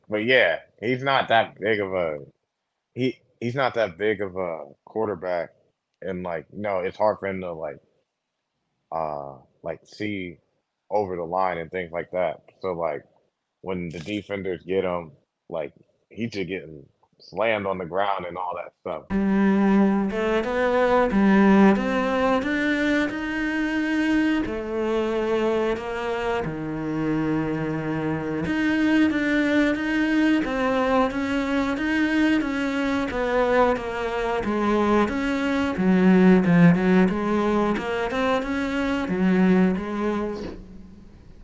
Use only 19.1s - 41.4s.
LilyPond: \new Staff \with { instrumentName = "cello" } { \time 4/4 \tempo 4 = 90 g4. a8 b4 g4 | c'4 d'4 dis'2 | a2 ais4 dis4~ | dis2 dis'4 d'4 |
dis'4 c'4 cis'4 dis'4 | cis'4 b4 ais4 gis4 | cis'4 fis4 f8 fis8 gis4 | ais8 c'8 cis'4 fis4 gis4 | }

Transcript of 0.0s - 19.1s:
but yeah, he's not that big of a he. He's not that big of a quarterback, and like no, it's hard for him to like uh like see over the line and things like that. So like when the defenders get him, like he's just getting slammed on the ground and all that stuff.